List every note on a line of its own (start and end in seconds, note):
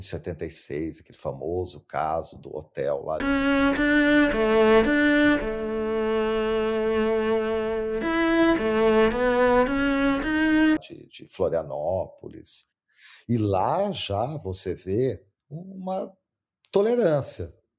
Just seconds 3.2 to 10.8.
3.20 3.75 C#4
3.76 4.31 D4
4.32 4.84 A3
4.84 5.39 D4
5.40 8.01 A3
8.01 8.56 E4
8.58 9.11 A3
9.11 9.66 B3
9.66 10.21 C#4
10.22 10.77 D#4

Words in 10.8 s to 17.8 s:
de, de Florianópolis. E lá já você vê uma tolerância,